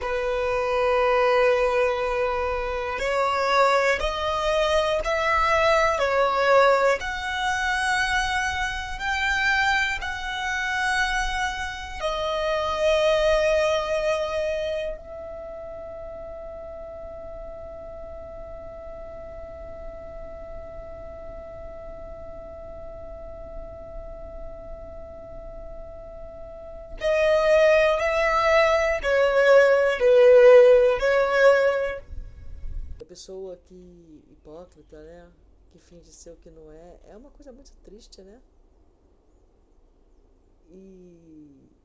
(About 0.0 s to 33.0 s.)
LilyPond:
\new Staff \with { instrumentName = "violin" } { \time 4/4 \tempo 4 = 60 b'2. cis''4 | dis''4 e''4 cis''4 fis''4~ | fis''4 g''4 fis''2 | dis''2. e''4~ |
e''1~ | e''1~ | e''2. dis''4 | e''4 cis''4 b'4 cis''4 | }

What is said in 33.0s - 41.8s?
a pessoa que hipócrita, né? Que finge ser o que não é, é uma coisa muito triste, né? E